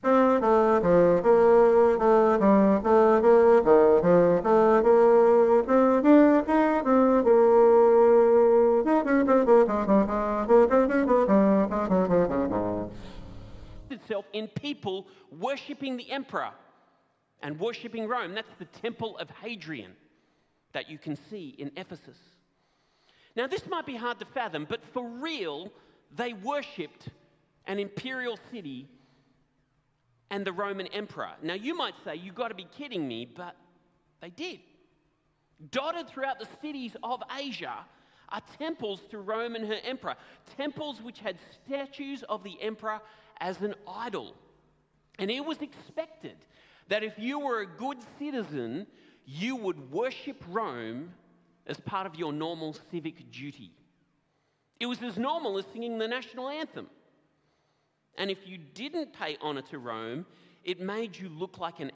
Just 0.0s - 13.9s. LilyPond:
\new Staff \with { instrumentName = "bassoon" } { \time 4/4 \tempo 4 = 149 c'4 a4 f4 ais4~ | ais4 a4 g4 a4 | ais4 dis4 f4 a4 | ais2 c'4 d'4 |
dis'4 c'4 ais2~ | ais2 dis'8 cis'8 c'8 ais8 | gis8 g8 gis4 ais8 c'8 cis'8 b8 | g4 gis8 fis8 f8 cis8 gis,4 | }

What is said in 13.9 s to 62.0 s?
itself in people worshipping the emperor and worshipping Rome. That's the temple of Hadrian that you can see in Ephesus. Now, this might be hard to fathom, but for real, they worshipped an imperial city and the Roman emperor. Now, you might say, You've got to be kidding me, but they did. Dotted throughout the cities of Asia are temples to Rome and her emperor, temples which had statues of the emperor as an idol. And it was expected that if you were a good citizen, you would worship Rome as part of your normal civic duty. It was as normal as singing the national anthem. And if you didn't pay honor to Rome, it made you look like an